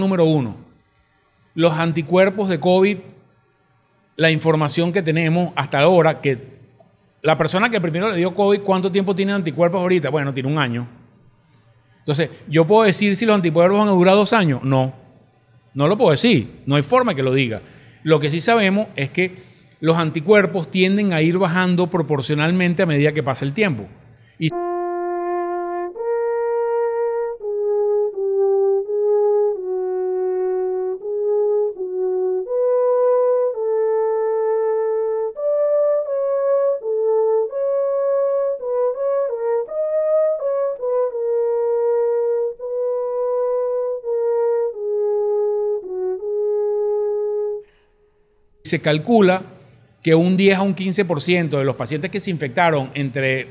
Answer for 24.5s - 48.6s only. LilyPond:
\new Staff \with { instrumentName = "horn" } { \time 4/4 \tempo 4 = 83 f'2 ais'2 | gis'4 g'4 gis'4 fis'4~ | fis'4 gis'4 fis'4 b'4~ | b'8 a'2~ a'8 d''4 |
cis''4 a'4 cis''4. b'8 | cis''8 ais'8 dis''4 cis''8 b'8 ais'4~ | ais'4 b'2 ais'4 | gis'4. fis'8 gis'2 | }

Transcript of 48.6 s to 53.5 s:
se calcula que un 10 a un 15% de los pacientes que se infectaron entre